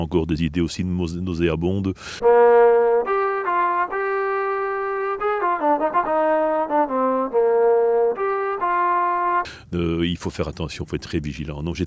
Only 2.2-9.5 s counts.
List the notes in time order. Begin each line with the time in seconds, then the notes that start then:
2.21 A#3
3.05 G4
3.45 F4
3.91 G4
5.20 G#4
5.41 F4
5.59 D4
5.80 D#4
5.93 F4
6.05 D#4
6.69 D4
6.88 C4
7.30 A#3
8.16 G4
8.60 F4